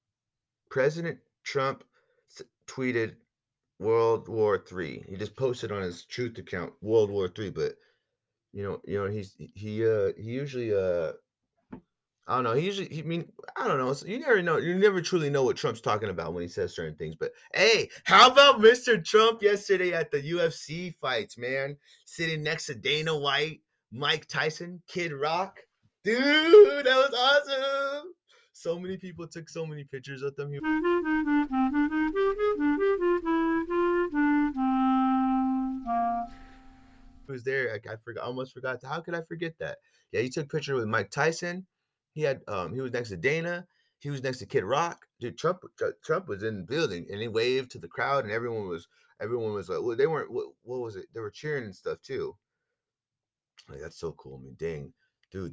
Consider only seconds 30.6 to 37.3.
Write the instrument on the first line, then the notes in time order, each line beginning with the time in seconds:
clarinet
30.60 D#4
30.81 F4
31.01 D#4
31.23 D4
31.49 C4
31.70 D4
31.88 D#4
32.12 G4
32.35 G#4
32.55 D4
32.77 G4
32.97 F4
33.22 E4
33.66 F4
34.09 D4
34.52 C4
35.83 A#3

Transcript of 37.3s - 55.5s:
was there. Like I forgot, almost forgot. How could I forget that? Yeah, he took picture with Mike Tyson. He had um he was next to Dana. He was next to Kid Rock. Dude, Trump Trump was in the building and he waved to the crowd and everyone was everyone was like, well, they weren't what, what was it? They were cheering and stuff too. Like that's so cool. I mean, dang, dude,